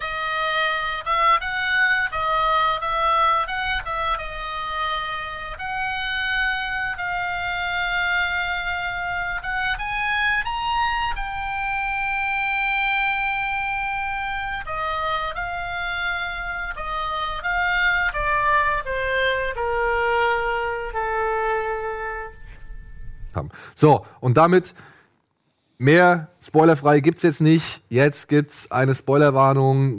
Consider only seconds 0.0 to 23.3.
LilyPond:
\new Staff \with { instrumentName = "oboe" } { \time 4/4 \tempo 4 = 86 dis''4. e''8 fis''4 dis''4 | e''4 fis''8 e''8 dis''2 | fis''2 f''2~ | f''4. fis''8 gis''4 ais''4 |
g''1~ | g''4 dis''4 f''2 | dis''4 f''4 d''4 c''4 | ais'2 a'2 | }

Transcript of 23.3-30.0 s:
haben. So, und damit Mehr spoilerfrei gibt's jetzt nicht. Jetzt gibt's eine Spoilerwarnung.